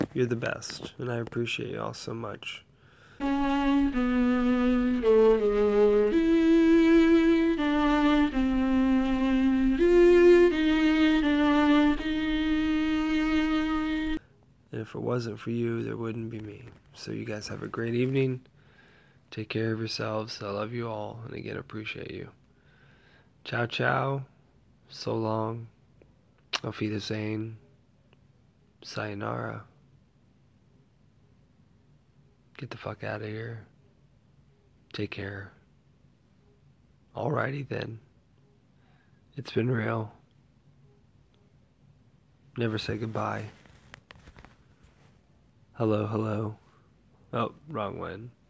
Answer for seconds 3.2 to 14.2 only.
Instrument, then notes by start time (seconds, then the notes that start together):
viola
3.20 C#4
3.93 B3
5.02 A3
5.39 G#3
6.12 E4
7.57 D4
8.32 C4
9.78 F4
10.51 D#4
11.22 D4
11.99 D#4